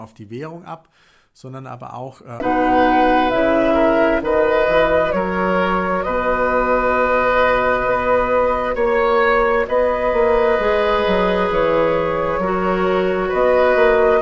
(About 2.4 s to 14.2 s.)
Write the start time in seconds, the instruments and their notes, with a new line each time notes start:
2.40 bassoon B2, clarinet D#4, oboe B4, flute F#5
3.30 bassoon C#3, clarinet E4, flute E5
3.74 oboe A#4
4.21 bassoon D#3, clarinet F#4, oboe B4, flute D#5
4.68 bassoon E3
5.12 bassoon F#3, oboe A#4, flute C#5
6.02 bassoon B2, oboe B4, flute D#5
7.85 bassoon B3
8.74 bassoon A#3, oboe C#5, flute C#5
9.67 bassoon B3, oboe B4, flute D#5
10.13 bassoon A#3
10.59 bassoon G#3, clarinet G#4
11.07 bassoon F#3
11.50 bassoon E3, flute C#5
12.38 bassoon F#3, clarinet F#4, oboe A#4
13.28 bassoon B3, oboe B4, flute D#5
13.75 bassoon A#3